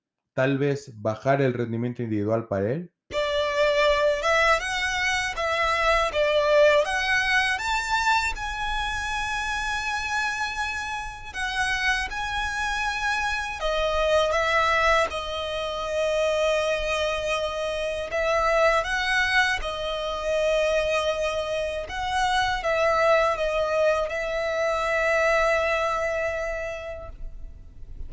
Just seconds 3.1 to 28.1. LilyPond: \new Staff \with { instrumentName = "violin" } { \time 4/4 \tempo 4 = 80 d''4. e''8 fis''4 e''4 | d''4 fis''4 a''4 gis''4~ | gis''2. fis''4 | gis''2 dis''4 e''4 |
dis''1 | e''4 fis''4 dis''2~ | dis''4 fis''4 e''4 dis''4 | e''1 | }